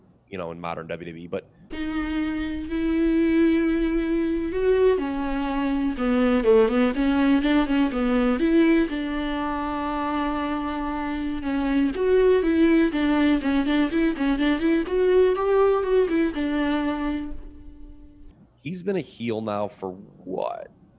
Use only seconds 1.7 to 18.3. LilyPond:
\new Staff \with { instrumentName = "viola" } { \time 4/4 \tempo 4 = 123 dis'2 e'2~ | e'4.~ e'16 fis'4 cis'4~ cis'16~ | cis'8. b4 a8 b8 cis'4 d'16~ | d'16 cis'8 b4 e'4 d'4~ d'16~ |
d'1 | cis'4 fis'4 e'4 d'4 | cis'8 d'8 e'8 cis'8 d'8 e'8 fis'4 | g'4 fis'8 e'8 d'2 | }